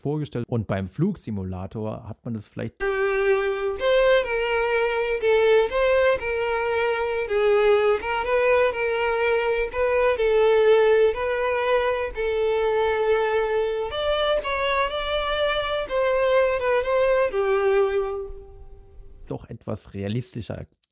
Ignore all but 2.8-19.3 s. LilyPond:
\new Staff \with { instrumentName = "violin" } { \time 4/4 \tempo 4 = 124 g'2 c''4 ais'4~ | ais'4 a'4 c''4 ais'4~ | ais'4~ ais'16 gis'4. ais'8 b'8.~ | b'16 ais'2 b'4 a'8.~ |
a'4~ a'16 b'2 a'8.~ | a'2. d''4 | cis''4 d''2 c''4~ | c''8 b'8 c''4 g'2 | }